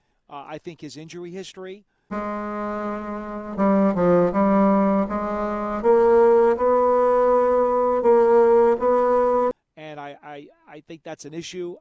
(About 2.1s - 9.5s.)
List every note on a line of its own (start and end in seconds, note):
2.10 3.56 G#3
3.56 3.94 G3
3.95 4.32 F3
4.32 5.06 G3
5.08 5.82 G#3
5.82 6.56 A#3
6.56 8.02 B3
8.02 8.76 A#3
8.79 9.51 B3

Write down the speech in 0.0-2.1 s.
Uh, I think his injury history,